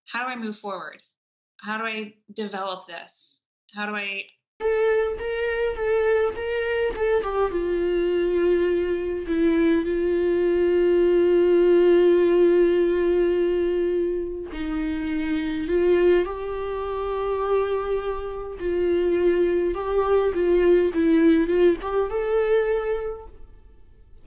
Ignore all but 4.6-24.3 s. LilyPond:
\new Staff \with { instrumentName = "viola" } { \time 4/4 \tempo 4 = 103 a'4 ais'4 a'4 ais'4 | a'8 g'8 f'2. | e'4 f'2.~ | f'1~ |
f'4 dis'2 f'4 | g'1 | f'2 g'4 f'4 | e'4 f'8 g'8 a'2 | }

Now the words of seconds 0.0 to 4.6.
How do I move forward? How do I develop this? How do I